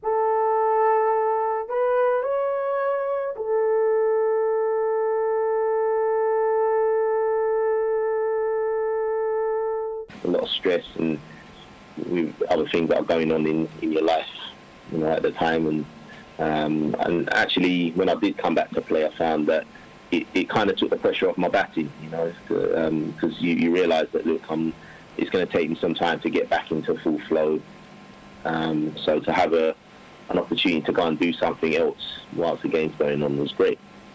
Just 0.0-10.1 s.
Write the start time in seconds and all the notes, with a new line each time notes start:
0.03 A4
1.68 B4
2.23 C#5
3.35 A4